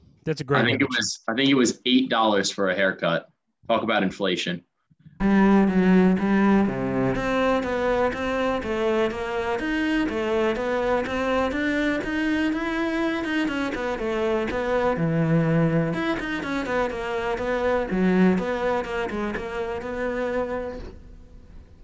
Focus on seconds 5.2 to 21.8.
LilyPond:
\new Staff \with { instrumentName = "cello" } { \time 4/4 \tempo 4 = 123 g4 fis4 g4 c4 | c'4 b4 c'4 a4 | ais4 dis'4 a4 b4 | c'4 d'4 dis'4 e'4~ |
e'8 dis'8 cis'8 b8 a4 b4 | e2 e'8 dis'8 cis'8 b8 | ais4 b4 fis4 b4 | ais8 gis8 ais4 b2 | }